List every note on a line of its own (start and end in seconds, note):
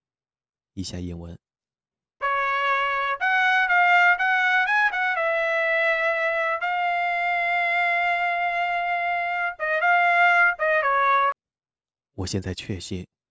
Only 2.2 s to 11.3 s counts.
2.21 3.19 C#5
3.20 3.68 F#5
3.68 4.17 F5
4.18 4.66 F#5
4.66 4.90 G#5
4.92 5.16 F#5
5.16 6.60 E5
6.60 9.55 F5
9.59 9.81 D#5
9.81 10.54 F5
10.58 10.82 D#5
10.82 11.31 C#5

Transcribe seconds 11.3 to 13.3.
我现在确信，